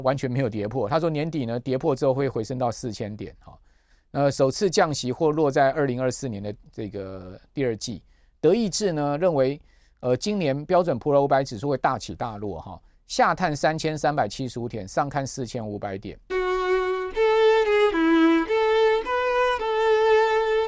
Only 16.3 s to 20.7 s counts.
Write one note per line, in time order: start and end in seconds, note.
16.30 17.11 F#4
17.15 17.65 A4
17.65 17.92 G#4
17.92 18.47 E4
18.48 19.02 A4
19.05 19.59 B4
19.59 20.67 A4